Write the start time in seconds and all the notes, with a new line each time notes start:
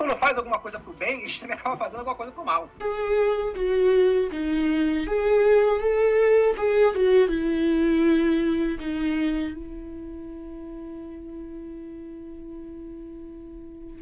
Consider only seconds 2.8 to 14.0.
2.80 G#4
3.55 F#4
4.31 D#4
5.06 G#4
5.80 A4
6.57 G#4
6.94 F#4
7.28 E4
8.79 D#4
9.53 E4